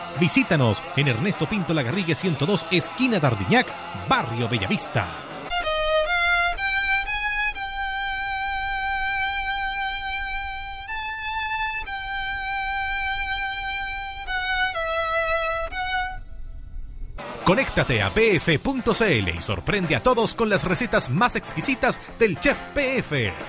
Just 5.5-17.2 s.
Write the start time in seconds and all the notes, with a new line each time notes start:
5.50 F5
5.63 D#5
6.06 F5
6.57 G5
7.06 G#5
7.54 G5
10.87 A5
11.86 G5
14.27 F#5
14.74 E5
15.70 F#5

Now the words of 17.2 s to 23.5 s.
Conéctate a pf.cl y sorprende a todos con las recetas más exquisitas del chef PF,